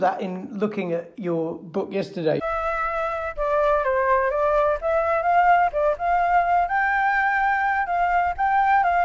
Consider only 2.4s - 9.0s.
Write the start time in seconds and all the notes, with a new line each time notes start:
2.40 E5
3.36 D5
3.84 C5
4.30 D5
4.81 E5
5.22 F5
5.72 D5
5.98 F5
6.67 G5
7.86 F5
8.37 G5
8.83 F5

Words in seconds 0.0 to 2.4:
that in looking at your book yesterday